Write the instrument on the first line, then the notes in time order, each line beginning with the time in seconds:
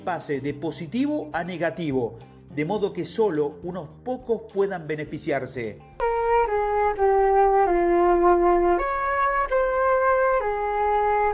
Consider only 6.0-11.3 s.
flute
6.00 A#4
6.47 G#4
6.97 G4
7.66 F4
8.78 C#5
9.50 C5
10.40 G#4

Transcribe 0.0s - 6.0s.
pase de positivo a negativo, de modo que solo unos pocos puedan beneficiarse.